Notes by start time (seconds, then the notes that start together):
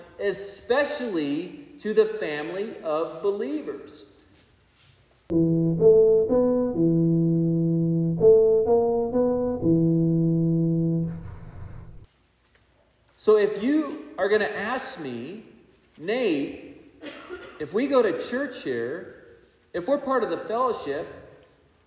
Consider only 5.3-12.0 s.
5.30 E3
5.79 A3
6.28 B3
6.74 E3
8.20 A3
8.65 A#3
9.12 B3
9.62 E3